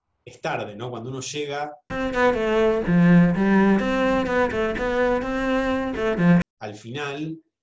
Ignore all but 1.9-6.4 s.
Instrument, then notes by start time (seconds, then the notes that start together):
cello
1.90 C4
2.14 B3
2.34 A3
2.87 F3
3.35 G3
3.79 C4
4.26 B3
4.51 A3
4.77 B3
5.22 C4
5.96 A3
6.17 F3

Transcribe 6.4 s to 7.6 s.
al final,